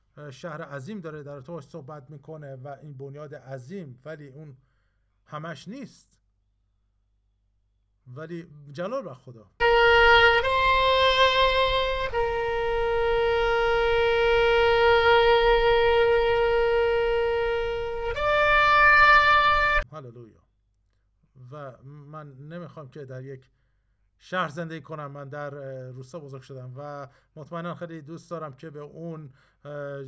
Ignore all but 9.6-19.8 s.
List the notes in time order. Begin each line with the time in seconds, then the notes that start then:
9.60 A#4
10.42 C5
12.12 A#4
18.14 D5